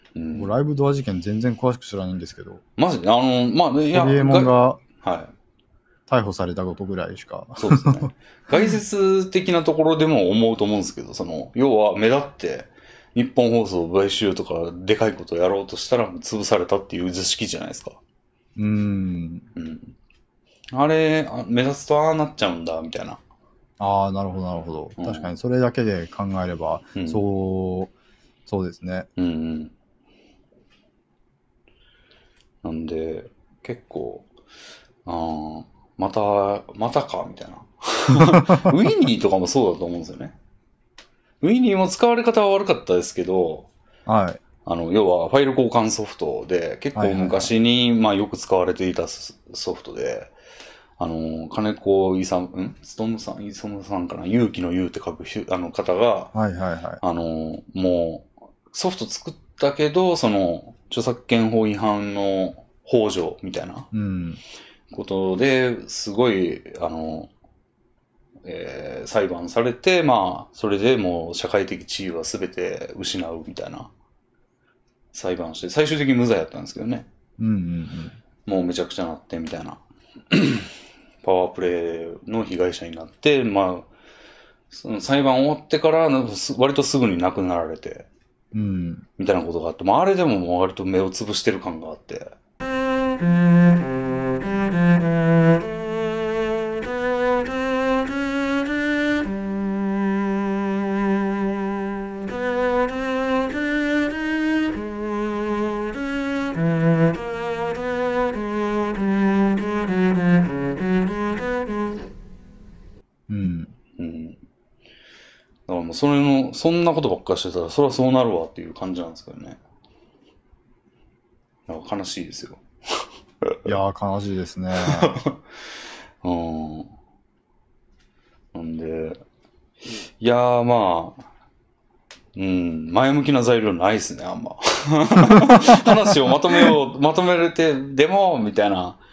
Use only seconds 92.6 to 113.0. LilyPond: \new Staff \with { instrumentName = "cello" } { \time 4/4 \tempo 4 = 99 c'4 f4 c4 g8 f8 | e4 a2 b4 | c'4 cis'4 d'4 g4~ | g1 |
b4 c'4 d'4 dis'4 | gis2 cis'4 e4 | ais4 b4 gis4 g4 | gis8 fis8 f8 cis8 fis8 gis8 b8 gis8 | }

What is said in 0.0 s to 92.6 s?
うんライブドア事件全然詳しく知らないんですけど、マジ？であの、まあ、いや、ホリエモンがはい。逮捕されたことぐらいしか。そうですね。外説的なところでも思うと思うんですけど、その、要は目立って、日本放送買収とかでかいことをやろうとしたら潰されたっていう図式じゃないですか。うーん。うん。あれ、あ目立つとああなっちゃうんだ、みたいな。ああ、なるほどなるほど。うん確かにそれだけで考えれば、うん、そう、そうですね。うんうん。なんで、結構、あーまた、またか、みたいな。ウィニーとかもそうだと思うんですよね。ウィニーも使われ方は悪かったですけど、はい。あの、要はファイル交換ソフトで、結構昔に、まあよく使われていたソソフトで、あの、金子いさん、ん？つとむさん、いそむさんかな？勇気の勇って書くひあの方が、はいはいはい。あの、もう、ソフト作ったけど、その、著作権法違反の法助みたいなうん。ことで、すごい、あの、えー裁判されて、まあ、それでもう社会的地位は全て失うみたいな裁判して、最終的に無罪だったんですけどね。うんうんうん。もうめちゃくちゃなってみたいな。パワープレイの被害者になって、まあ、その裁判終わってから、割とすぐに亡くなられて、うん。みたいなことがあって、まあ、あれでももう割と目をつぶしてる感があって、